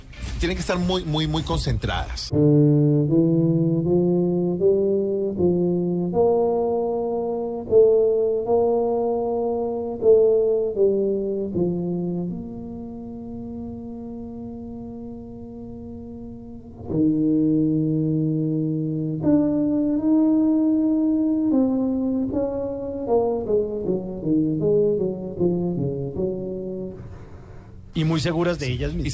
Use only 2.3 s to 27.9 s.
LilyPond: \new Staff \with { instrumentName = "tuba" } { \time 4/4 \tempo 4 = 78 d4 e4 f4 g4 | f4 ais2 a4 | ais2 a4 g4 | f4 ais2.~ |
ais2. dis4~ | dis2 d'4 dis'4~ | dis'4 c'4 cis'4 ais8 gis8 | fis8 dis8 gis8 fis8 f8 cis8 fis4 | }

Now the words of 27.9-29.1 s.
Y muy seguras de ellas Y mismas.